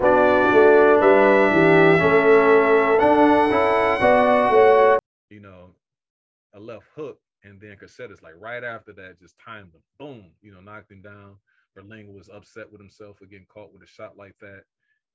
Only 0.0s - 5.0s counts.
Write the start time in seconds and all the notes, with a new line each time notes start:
0.00 B3 D4 F#4 D5
0.53 A3
0.99 G3 B4 E5
1.51 E3 G4
1.97 A3 C#4 A4
2.99 D4 F#5
3.50 C#4 E4
4.00 B3 F#4 D5
4.49 A3 C#5